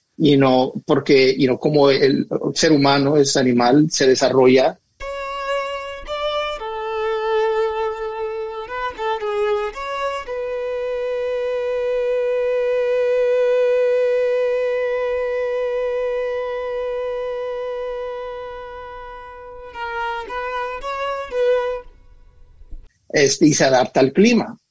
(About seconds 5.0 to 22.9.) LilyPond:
\new Staff \with { instrumentName = "violin" } { \time 4/4 \tempo 4 = 114 cis''2 d''4 a'4~ | a'2. b'8 a'8 | gis'4 cis''4 b'2~ | b'1~ |
b'1~ | b'1~ | b'1 | ais'4 b'4 cis''4 b'4 | }